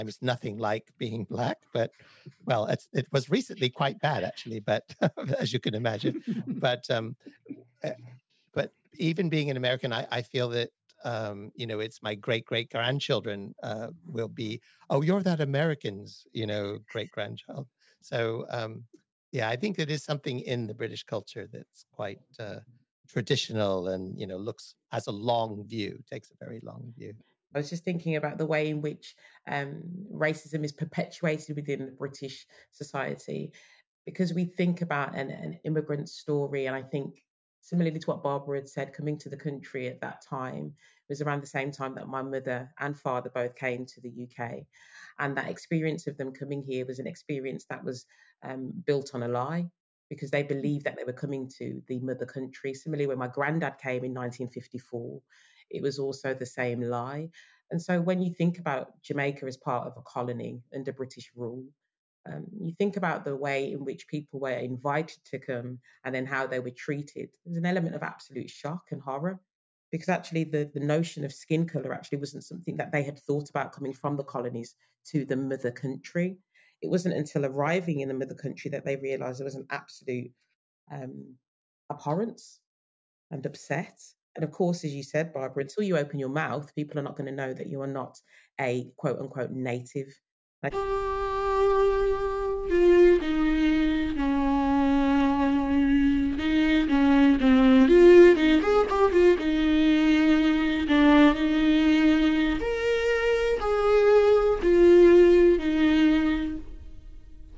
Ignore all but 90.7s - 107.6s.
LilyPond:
\new Staff \with { instrumentName = "viola" } { \time 4/4 \tempo 4 = 121 g'1 | f'4 dis'2 cis'4~ | cis'2.~ cis'8 dis'8~ | dis'8 cis'4 c'4 f'4 dis'8 |
gis'8 g'8 f'8 dis'2~ dis'8~ | dis'8 d'4 dis'2~ dis'8 | ais'2 gis'2 | f'2 dis'2 | }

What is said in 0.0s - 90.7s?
was nothing like being black, but well, it was recently quite bad actually. But as you can imagine, but um, eh, but even being an American, I, I feel that um, you know, it's my great great grandchildren uh, will be, oh, you're that American's, you know, great grandchild. So um, yeah, I think it is something in the British culture that's quite uh, traditional and you know looks has a long view, takes a very long view. I was just thinking about the way in which um, racism is perpetuated within the British society, because we think about an, an immigrant story, and I think similarly to what Barbara had said, coming to the country at that time was around the same time that my mother and father both came to the UK. And that experience of them coming here was an experience that was um, built on a lie because they believed that they were coming to the mother country. Similarly, when my granddad came in 1954, it was also the same lie. And so when you think about Jamaica as part of a colony under British rule, um, you think about the way in which people were invited to come and then how they were treated. There's an element of absolute shock and horror because actually the, the notion of skin color actually wasn't something that they had thought about coming from the colonies to the mother country. It wasn't until arriving in the mother country that they realized there was an absolute um, abhorrence and upset. And of course, as you said, Barbara, until you open your mouth, people are not going to know that you are not a quote unquote native I